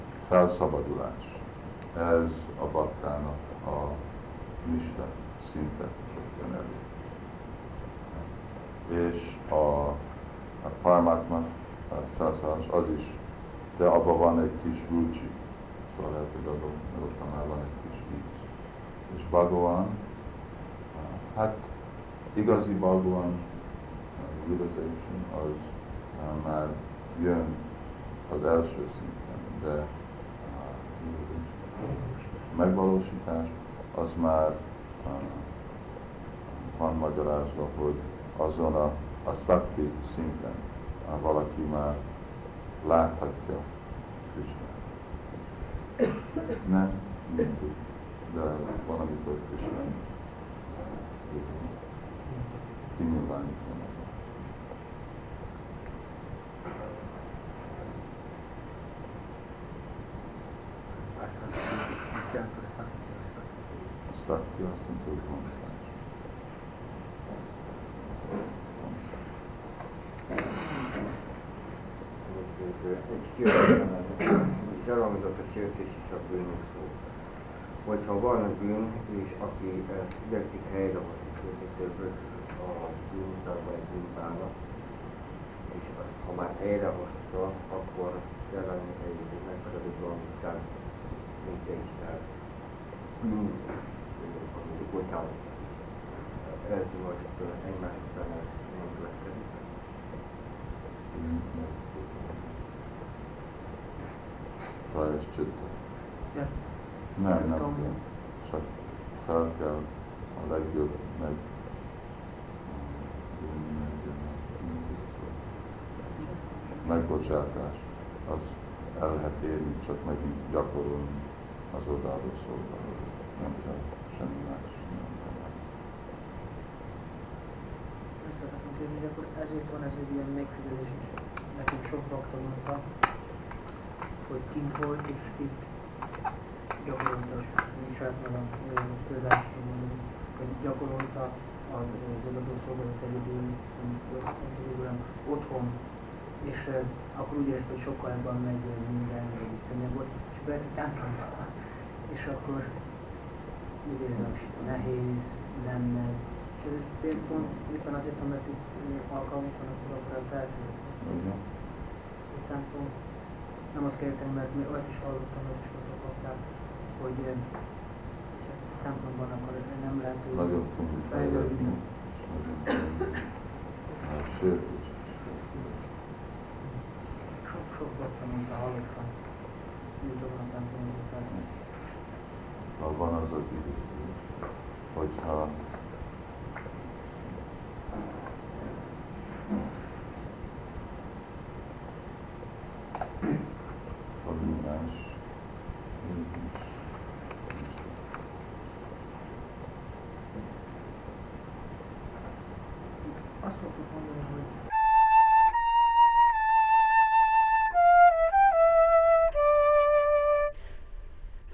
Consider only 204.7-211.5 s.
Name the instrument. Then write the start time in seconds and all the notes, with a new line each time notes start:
flute
204.70 A5
205.52 A#5
206.32 A5
207.72 F5
208.10 E5
208.31 G5
208.51 E5
209.33 D5